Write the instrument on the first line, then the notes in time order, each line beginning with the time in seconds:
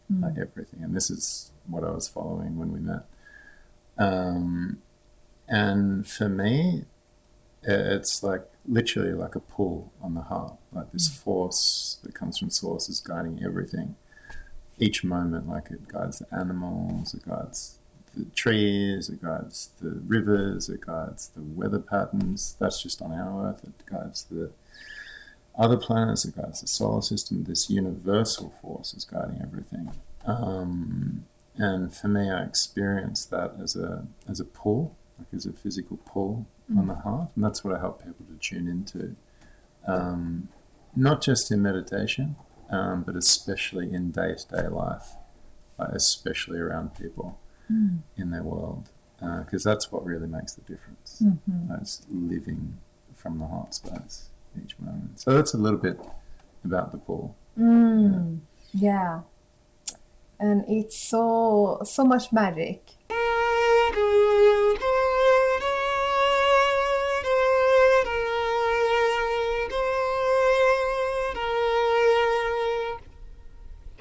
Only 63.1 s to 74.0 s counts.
violin
63.10 A#4
63.94 G#4
64.80 C5
65.60 C#5
67.23 C5
68.04 A#4
69.70 C5
71.34 A#4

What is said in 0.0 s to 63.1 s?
mm. like everything, and this is what I was following when we met. Um, and for me, it's like literally like a pull on the heart, like this force that comes from source is guiding everything. Each moment, like it guides the animals, it guides the trees, it guides the rivers, it guides the weather patterns. That's just on our Earth. It guides the other planets, it guides the solar system. This universal force is guiding everything. Um, and for me, I experienced that as a as a pull, like as a physical pull mm. on the heart, and that's what I help people to tune into. Um, not just in meditation, um, but especially in day to day life, like especially around people mm. in their world, because uh, that's what really makes the difference. Mm-hmm. It's living from the heart space each moment. So that's a little bit about the pull. Mm. Yeah. yeah and it's so so much magic